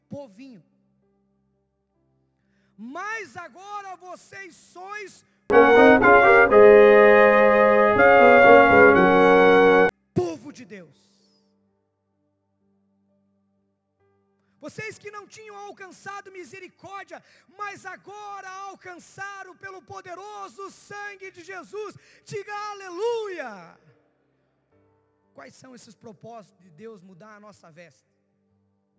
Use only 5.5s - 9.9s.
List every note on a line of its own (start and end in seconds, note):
5.50 5.76 A#3
5.50 5.74 C#4
5.50 5.98 A#4
5.50 6.00 F#5
5.76 6.01 C4
5.76 6.00 D#4
5.98 6.49 C#4
5.98 6.23 F4
5.98 6.22 G#4
5.98 6.49 F5
6.23 6.47 G4
6.23 6.47 A#4
6.47 7.95 G#3
6.47 8.43 G#4
6.47 7.93 C5
6.47 7.97 D#5
7.95 8.19 C#4
7.95 8.67 C#5
7.95 8.94 F5
8.19 8.44 B3
8.43 8.70 A#3
8.43 9.89 C#4
8.67 8.94 G#3
8.67 8.92 B4
8.94 9.89 F#3
8.94 9.89 A#4
8.94 9.89 F#5